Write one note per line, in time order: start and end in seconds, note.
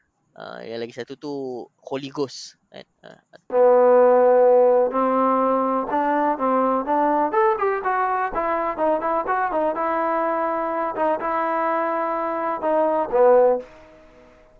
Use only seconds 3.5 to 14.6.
3.50 4.91 B3
4.91 5.87 C4
5.90 6.38 D4
6.38 6.85 C4
6.85 7.31 D4
7.31 7.55 A4
7.58 7.82 G4
7.83 8.31 F#4
8.34 8.77 E4
8.77 9.00 D#4
9.00 9.24 E4
9.27 9.51 F#4
9.51 9.75 D#4
9.75 10.95 E4
10.95 11.19 D#4
11.19 12.61 E4
12.61 13.09 D#4
13.11 13.59 B3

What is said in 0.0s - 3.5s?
uh, yang lagi satu tu Holy Ghost kan. Uh,